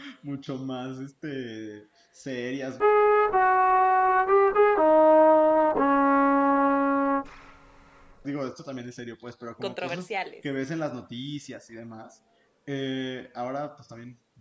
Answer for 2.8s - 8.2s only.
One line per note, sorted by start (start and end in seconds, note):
2.80 3.29 G#4
3.32 4.27 F#4
4.27 4.51 G4
4.54 4.77 G#4
4.77 5.75 D#4
5.77 7.25 C#4